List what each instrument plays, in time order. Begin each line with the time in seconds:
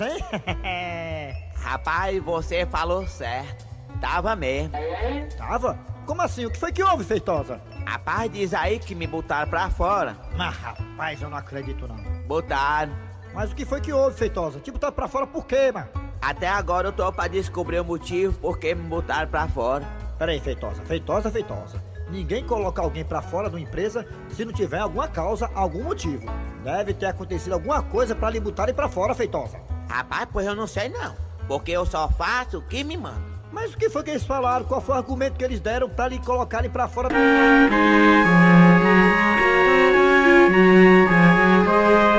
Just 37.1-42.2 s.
37.10 cello A#3, viola C#4, trumpet A#4, clarinet G5
37.69 cello G#3, viola D#4, trumpet C5, clarinet G#5
38.23 cello F3, viola G#4, trumpet C#5
38.82 cello F#3, clarinet A#5
39.09 cello G#3
39.39 cello A#3, viola F#4
39.65 cello C4
39.92 cello C#4, clarinet G#5
40.24 viola F4
40.47 cello F#3, viola F#4, clarinet A#5
41.06 cello F3, viola G#4, clarinet G#5
41.36 cello F#3
41.64 cello G#3, trumpet C5, clarinet D#5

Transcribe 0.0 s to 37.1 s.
hein? Rapaz, você falou certo. Tava mesmo. Tava? Como assim? O que foi que houve, feitosa? Rapaz, diz aí que me botaram pra fora. Mas, rapaz, eu não acredito não. Botaram. Mas o que foi que houve, feitosa? Te botaram pra fora por quê, mano? Até agora eu tô pra descobrir o motivo por que me botaram pra fora. Peraí, feitosa, feitosa, feitosa. Ninguém coloca alguém pra fora de uma empresa se não tiver alguma causa, algum motivo. Deve ter acontecido alguma coisa pra lhe botarem pra fora, feitosa. Rapaz, pois eu não sei não. Porque eu só faço o que me manda. Mas o que foi que eles falaram? Qual foi o argumento que eles deram pra lhe colocarem pra fora